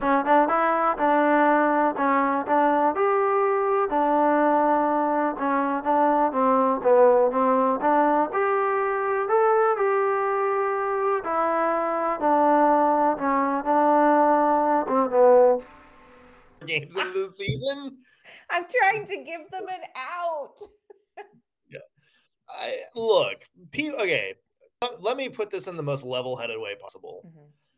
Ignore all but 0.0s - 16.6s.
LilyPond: \new Staff \with { instrumentName = "trombone" } { \time 4/4 \tempo 4 = 123 cis'8 d'8 e'4 d'2 | cis'4 d'4 g'2 | d'2. cis'4 | d'4 c'4 b4 c'4 |
d'4 g'2 a'4 | g'2. e'4~ | e'4 d'2 cis'4 | d'2~ d'8 c'8 b4 | }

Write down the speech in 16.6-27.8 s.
games into the season? I'm trying to give them an out. yeah. I look, okay. Let me put this in the most level-headed way possible. Mm-hmm.